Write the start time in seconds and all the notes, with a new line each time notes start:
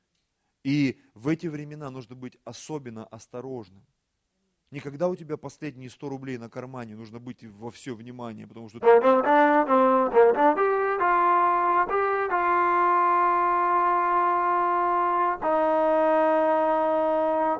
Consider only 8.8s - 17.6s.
8.82 A#3
9.01 C4
9.24 D4
9.66 C4
10.12 A#3
10.34 D4
10.56 G4
10.99 F4
11.89 G4
12.30 F4
15.43 D#4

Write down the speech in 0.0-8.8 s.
И в эти времена нужно быть особенно осторожным. Никогда у тебя последние 100 рублей на кармане, нужно быть во все внимание, потому что